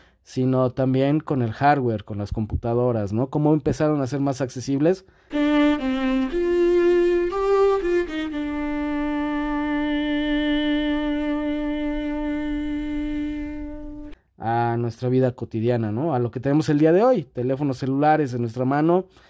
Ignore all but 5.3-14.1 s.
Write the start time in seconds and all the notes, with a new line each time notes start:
5.32 D4
5.79 C4
6.31 F4
7.30 G4
7.82 F4
8.07 D#4
8.31 D4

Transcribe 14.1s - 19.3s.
a nuestra vida cotidiana, ¿no? A lo que tenemos el día de hoy, teléfonos celulares en nuestra mano.